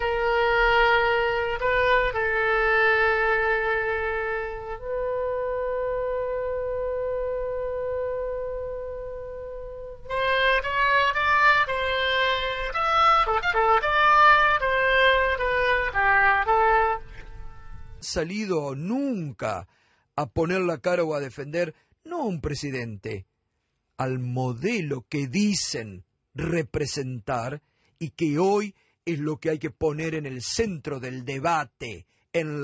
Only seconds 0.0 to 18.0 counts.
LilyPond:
\new Staff \with { instrumentName = "oboe" } { \time 4/4 \tempo 4 = 113 ais'2. b'4 | a'1~ | a'4 b'2.~ | b'1~ |
b'2. c''4 | cis''4 d''4 c''2 | e''4 a'16 f''16 a'8 d''4. c''8~ | c''4 b'4 g'4 a'4 | }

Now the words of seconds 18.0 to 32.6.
salido nunca a poner la cara o a defender no a un presidente, al modelo que dicen representar y que hoy es lo que hay que poner en el centro del debate en